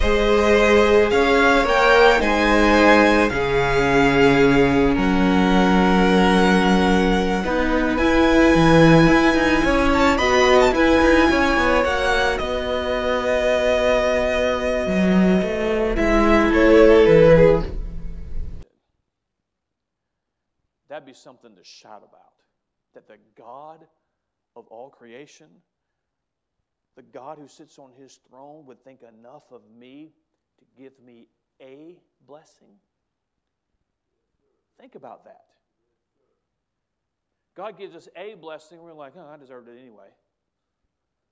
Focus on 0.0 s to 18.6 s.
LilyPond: <<
  \new Staff \with { instrumentName = "violin" } { \time 4/4 \tempo 4 = 109 dis''2 f''4 g''4 | gis''2 f''2~ | f''4 fis''2.~ | fis''2~ fis''8 gis''4.~ |
gis''2 a''8 b''8. a''16 gis''8~ | gis''4. fis''4 dis''4.~ | dis''1~ | dis''4 e''4 cis''4 b'4 | }
  \new Staff \with { instrumentName = "violin" } { \time 4/4 c''2 cis''2 | c''2 gis'2~ | gis'4 ais'2.~ | ais'4. b'2~ b'8~ |
b'4. cis''4 dis''4 b'8~ | b'8 cis''2 b'4.~ | b'1~ | b'2 a'4. gis'8 | }
  \new Staff \with { instrumentName = "viola" } { \time 4/4 gis'2. ais'4 | dis'2 cis'2~ | cis'1~ | cis'4. dis'4 e'4.~ |
e'2~ e'8 fis'4 e'8~ | e'4. fis'2~ fis'8~ | fis'1~ | fis'4 e'2. | }
  \new Staff \with { instrumentName = "cello" } { \time 4/4 gis2 cis'4 ais4 | gis2 cis2~ | cis4 fis2.~ | fis4. b4 e'4 e8~ |
e8 e'8 dis'8 cis'4 b4 e'8 | dis'8 cis'8 b8 ais4 b4.~ | b2. fis4 | a4 gis4 a4 e4 | }
>>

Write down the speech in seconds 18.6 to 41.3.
in. That'd be something to shout about. That the God of all creation, the God who sits on his throne, would think enough of me to give me a blessing. Think about that. God gives us a blessing, we're like, oh, I deserved it anyway.